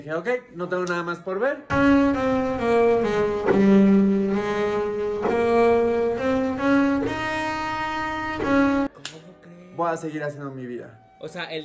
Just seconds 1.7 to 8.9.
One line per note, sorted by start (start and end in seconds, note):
1.70 2.14 C#4
2.14 2.59 C4
2.59 3.03 A#3
3.03 3.47 G#3
3.50 4.34 G3
4.34 5.24 G#3
5.29 6.18 A#3
6.18 6.58 C4
6.58 7.02 C#4
7.06 8.40 D#4
8.43 8.87 C#4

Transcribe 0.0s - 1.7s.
dije, ok, no tengo nada más por ver.